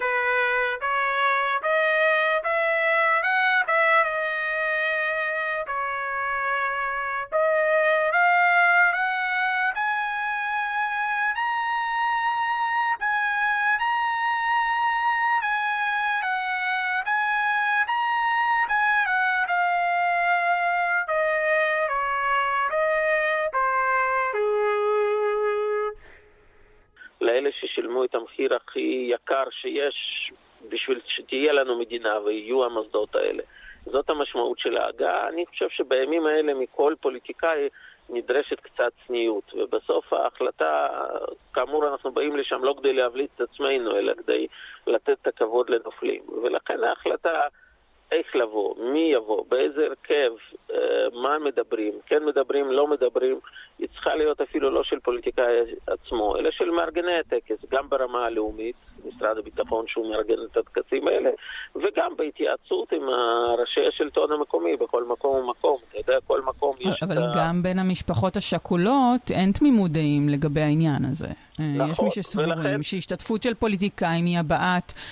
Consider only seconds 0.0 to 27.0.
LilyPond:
\new Staff \with { instrumentName = "trumpet" } { \time 4/4 \tempo 4 = 74 b'4 cis''4 dis''4 e''4 | fis''8 e''8 dis''2 cis''4~ | cis''4 dis''4 f''4 fis''4 | gis''2 ais''2 |
gis''4 ais''2 gis''4 | fis''4 gis''4 ais''4 gis''8 fis''8 | f''2 dis''4 cis''4 | dis''4 c''4 gis'2 | }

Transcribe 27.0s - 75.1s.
לאלה ששילמו את המחיר הכי יקר שיש בשביל שתהיה לנו מדינה ויהיו המוסדות האלה. זאת המשמעות של ההגעה. אני חושב שבימים האלה מכל פוליטיקאי נדרשת קצת צניעות, ובסוף ההחלטה, כאמור אנחנו באים לשם לא כדי להבליט את עצמנו, אלא כדי לתת את הכבוד לנופלים, ולכן ההחלטה איך לבוא, מי יבוא, באיזה הרכב, אה, מה מדברים, כן מדברים, לא מדברים, היא צריכה להיות אפילו לא של פוליטיקאי עצמו, אלא של מארגני הטקס, גם ברמה הלאומית, משרד הביטחון שהוא מארגן את הטקסים האלה, בהתייעצות עם ראשי השלטון המקומי בכל מקום ומקום. אתה יודע, כל מקום יש אבל את ה... אבל גם בין המשפחות השכולות אין תמימות דעים לגבי העניין הזה. אה, נכון, יש מי שסבורים ולכן... שהשתתפות של פוליטיקאים היא הבעת